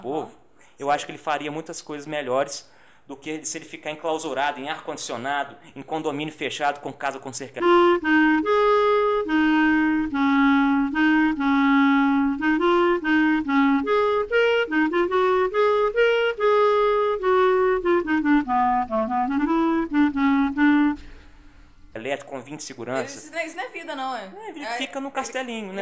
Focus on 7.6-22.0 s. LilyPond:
\new Staff \with { instrumentName = "clarinet" } { \time 4/4 \tempo 4 = 144 f'4 dis'4 gis'2 | dis'2 cis'2 | dis'4 cis'2~ cis'8 dis'8 | f'4 dis'4 cis'4 gis'4 |
ais'4 dis'8 f'8 fis'4 gis'4 | ais'4 gis'2 fis'4~ | fis'8 f'8 dis'8 d'8 b4 a8 b8 | cis'16 d'16 e'4 d'8 cis'4 d'4 | }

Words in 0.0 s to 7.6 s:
povo, eu acho que ele faria muitas coisas melhores do que se ele ficar enclausurado em ar-condicionado, em condomínio fechado, com casa com cerca